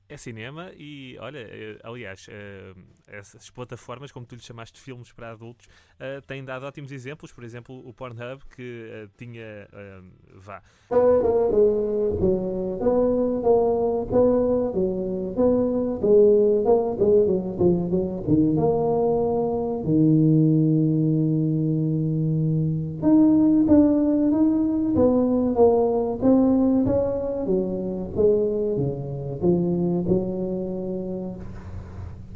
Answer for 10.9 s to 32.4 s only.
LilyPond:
\new Staff \with { instrumentName = "tuba" } { \time 4/4 \tempo 4 = 94 b8 ais8 gis4 fis4 b4 | ais4 b4 fis4 b4 | gis4 ais8 gis8 fis8 f8 fis8 dis8 | ais2 dis2~ |
dis2. dis'4 | d'4 dis'4 b4 ais4 | c'4 cis'4 fis4 gis4 | cis4 f4 fis2 | }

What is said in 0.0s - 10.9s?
É cinema e, olha, eh, aliás, eh, essas plataformas, como tu lhe chamaste, filmes para adultos, eh, têm dado ótimos exemplos. Por exemplo, o Pornhub, que tinha, vá,